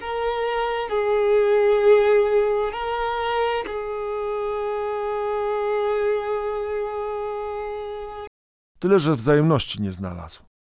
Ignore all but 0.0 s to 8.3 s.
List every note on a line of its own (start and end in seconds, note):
0.00 0.89 A#4
0.89 2.72 G#4
2.72 3.65 A#4
3.66 8.27 G#4